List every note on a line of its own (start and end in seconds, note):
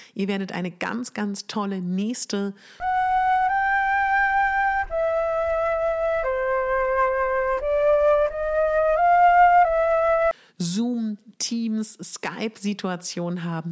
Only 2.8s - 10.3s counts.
2.80 3.48 F#5
3.48 4.85 G5
4.90 6.23 E5
6.23 7.59 C5
7.60 8.28 D5
8.29 8.96 D#5
8.96 9.64 F5
9.64 10.31 E5